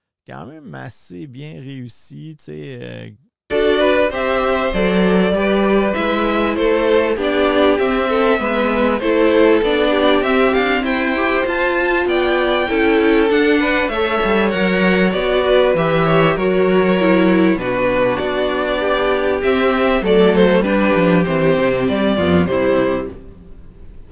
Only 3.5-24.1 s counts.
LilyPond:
<<
  \new Staff \with { instrumentName = "violin" } { \time 4/4 \tempo 4 = 98 d''4 e''4 d''2 | e''4 c''4 d''4 e''4~ | e''4 c''4 d''4 e''8 f''8 | g''4 a''4 g''2 |
fis''4 e''4 fis''4 d''4 | e''4 cis''2 b'4 | d''2 e''4 d''8 c''8 | b'4 c''4 d''4 c''4 | }
  \new Staff \with { instrumentName = "violin" } { \time 4/4 a'8 b'8 c''2 b'4~ | b'4 a'4 g'4. a'8 | b'4 a'4. g'4. | c''2 d''4 a'4~ |
a'8 b'8 cis''2~ cis''8 b'8~ | b'8 cis''8 ais'2 fis'4~ | fis'4 g'2 a'4 | g'2~ g'8 f'8 e'4 | }
  \new Staff \with { instrumentName = "viola" } { \time 4/4 fis'4 g'4 a'4 g'4 | e'2 d'4 c'4 | b4 e'4 d'4 c'4~ | c'8 g'8 f'2 e'4 |
d'4 a'4 ais'4 fis'4 | g'4 fis'4 e'4 d'4~ | d'2 c'4 a4 | d'4 c'4. b8 g4 | }
  \new Staff \with { instrumentName = "cello" } { \time 4/4 d'4 c'4 fis4 g4 | gis4 a4 b4 c'4 | gis4 a4 b4 c'8 d'8 | e'4 f'4 b4 cis'4 |
d'4 a8 g8 fis4 b4 | e4 fis2 b,4 | b2 c'4 fis4 | g8 f8 e8 c8 g8 f,8 c4 | }
>>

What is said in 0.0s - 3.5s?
Quand même assez bien réussi, tu sais, euh,